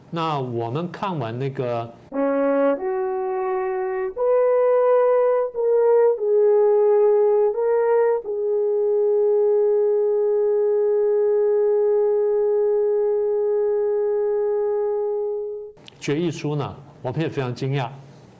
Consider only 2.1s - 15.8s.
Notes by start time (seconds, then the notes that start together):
2.12 C#4
2.77 F#4
4.16 B4
5.54 A#4
6.17 G#4
7.54 A#4
8.24 G#4